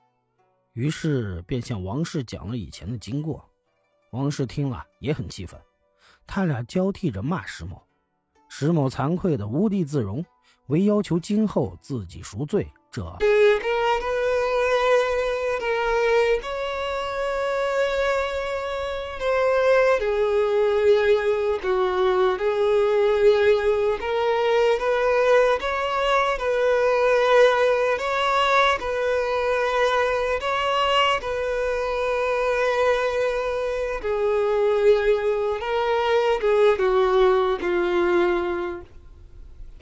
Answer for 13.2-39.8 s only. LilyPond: \new Staff \with { instrumentName = "violin" } { \time 4/4 \tempo 4 = 75 gis'8 ais'8 b'2 ais'4 | cis''2.~ cis''8 c''8~ | c''8 gis'2 fis'4 gis'8~ | gis'4. ais'4 b'4 cis''8~ |
cis''8 b'2 cis''4 b'8~ | b'4. cis''4 b'4.~ | b'2 gis'2 | ais'4 gis'8 fis'4 f'4. | }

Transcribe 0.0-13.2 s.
于是便向王氏讲了以前的经过。王氏听了也很气愤，他俩交替着骂石某。石某惭愧的无地自容，唯要求今后自己赎罪，这